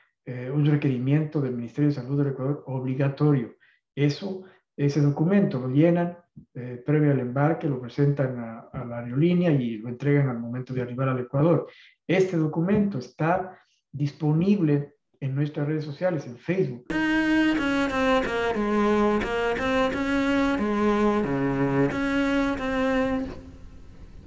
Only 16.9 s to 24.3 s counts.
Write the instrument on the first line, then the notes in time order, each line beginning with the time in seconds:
cello
16.90 D#4
17.58 C#4
17.90 C4
18.25 A#3
18.54 G#3
19.22 A#3
19.58 C4
19.93 C#4
20.58 G#3
21.24 C#3
21.91 C#4
22.58 C4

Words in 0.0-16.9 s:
eh, un requerimiento del Ministerio de Salud del Ecuador obligatorio. Eso, ese documento lo llenan eh, previo al embarque, lo presentan a, a, la aerolínea y lo entregan al momento de arribar al Ecuador. Este documento está disponible en nuestras redes sociales, en Facebook.